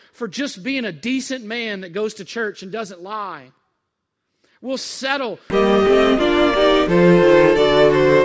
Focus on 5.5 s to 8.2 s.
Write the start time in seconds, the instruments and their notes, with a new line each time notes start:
5.50 cello G3, viola A#3, violin G4 D#5
5.86 cello A3, viola C4
6.17 cello A#3, viola D4, violin F4 D5
6.54 viola D#4, violin G4
6.87 cello F3, viola F4, violin A4 C5
7.21 cello D#3
7.55 cello D3, viola F#4, violin D5
7.93 violin C5